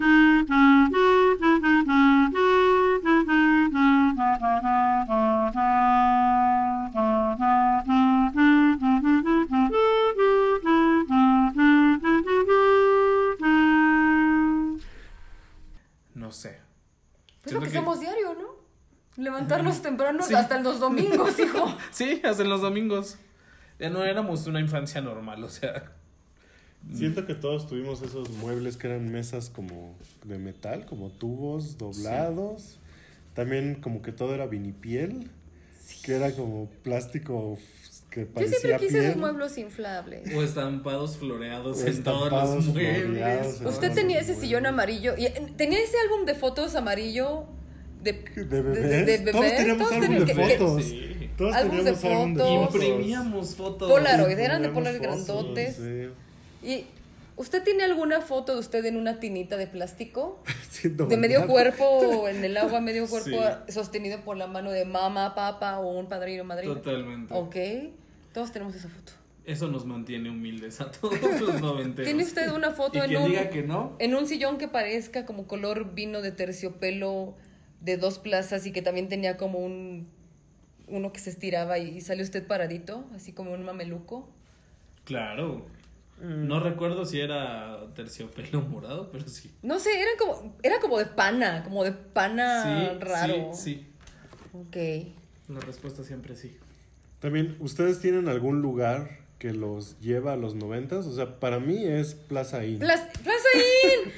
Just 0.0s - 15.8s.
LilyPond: \new Staff \with { instrumentName = "clarinet" } { \time 4/4 \tempo 4 = 130 dis'4 cis'4 fis'4 e'8 dis'8 | cis'4 fis'4. e'8 dis'4 | cis'4 b8 ais8 b4 a4 | b2. a4 |
b4 c'4 d'4 c'8 d'8 | e'8 c'8 a'4 g'4 e'4 | c'4 d'4 e'8 fis'8 g'4~ | g'4 dis'2. | }